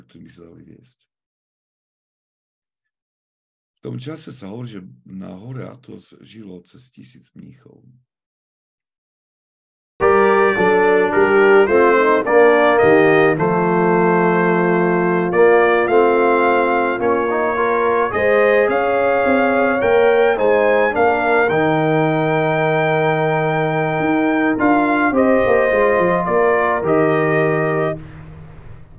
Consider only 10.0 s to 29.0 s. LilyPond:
<<
  \new Staff \with { instrumentName = "trumpet" } { \time 4/4 \tempo 4 = 107 d''2 ais'4 c''4 | d''4 dis''4 c''2~ | c''4. d''4 f''4.~ | f''8 cis''2 dis''4 f''8~ |
f''4. g''4 gis''4 f''8~ | f''8 g''2.~ g''8~ | g''2 f''4 dis''4~ | dis''4 d''4 dis''2 | }
  \new Staff \with { instrumentName = "horn" } { \time 4/4 ais'4 a'4 g'4 f'8 dis'8 | d'4 g'4 f'2~ | f'1~ | f'4. ais'4 c''4 cis''8~ |
cis''2~ cis''8 c''4 ais'8~ | ais'1~ | ais'2. c''4~ | c''4 ais'2. | }
  \new Staff \with { instrumentName = "trombone" } { \time 4/4 g'4 d'2 c'4 | ais2 a2~ | a4. ais4 c'4.~ | c'8 cis'8 dis'8 f'4 gis'4.~ |
gis'4. ais'4 dis'4 d'8~ | d'8 dis'2.~ dis'8~ | dis'2 f'4 g'4 | f'2 g'2 | }
  \new Staff \with { instrumentName = "tuba" } { \time 4/4 g4 fis4 g4 a4 | ais4 dis4 f2~ | f4. ais4 a4.~ | a8 ais2 gis4 cis'8~ |
cis'8 c'4 ais4 gis4 ais8~ | ais8 dis2.~ dis8~ | dis4 dis'4 d'4 c'8 ais8 | gis8 f8 ais4 dis2 | }
>>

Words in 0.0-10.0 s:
ktorým by sa dali viesť. V tom čase sa hovorí, že na hore Atos žilo cez tisíc mníchov.